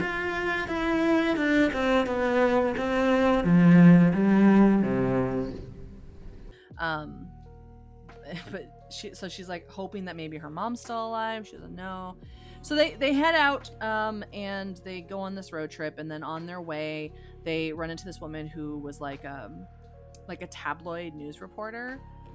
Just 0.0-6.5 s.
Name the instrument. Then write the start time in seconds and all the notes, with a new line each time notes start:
cello
0.00 F4
0.68 E4
1.36 D4
1.73 C4
2.06 B3
2.77 C4
3.44 F3
4.13 G3
4.82 C3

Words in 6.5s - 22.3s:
Um, but she so she's like hoping that maybe her mom's still alive. She doesn't know. So they they head out um, and they go on this road trip, and then on their way they run into this woman who was like um like a tabloid news reporter,